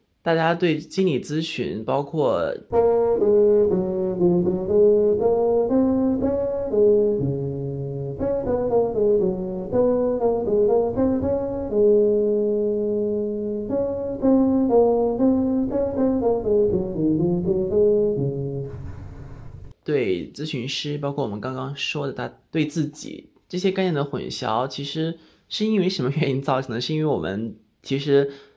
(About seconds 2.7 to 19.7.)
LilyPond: \new Staff \with { instrumentName = "tuba" } { \time 4/4 \tempo 4 = 120 ais4 gis4 fis4 f8 fis8 | gis4 ais4 c'4 cis'4 | gis4 cis2 cis'8 b8 | ais8 gis8 fis4 b4 ais8 gis8 |
ais8 c'8 cis'4 gis2~ | gis2 cis'4 c'4 | ais4 c'4 cis'8 c'8 ais8 gis8 | fis8 dis8 f8 fis8 gis4 cis4 | }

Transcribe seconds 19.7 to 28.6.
对咨询师，包括我们刚刚说的，他对自己这些概念的混淆，其实是因为什么原因造成的？是因为我们其实